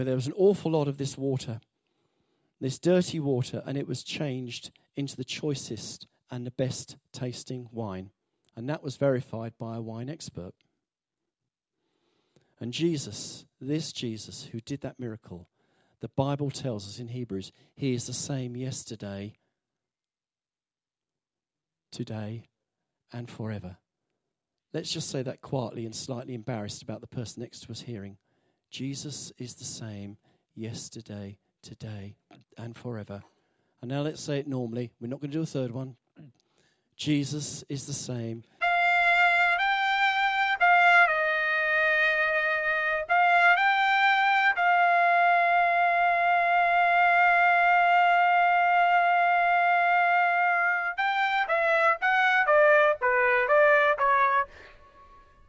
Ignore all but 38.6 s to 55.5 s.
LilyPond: \new Staff \with { instrumentName = "trumpet" } { \time 4/4 \tempo 4 = 121 f''2 g''2 | f''4 dis''2.~ | dis''4 f''4 g''2 | f''1~ |
f''1~ | f''1~ | f''4 g''4 e''4 fis''4 | d''4 b'4 d''4 cis''4 | }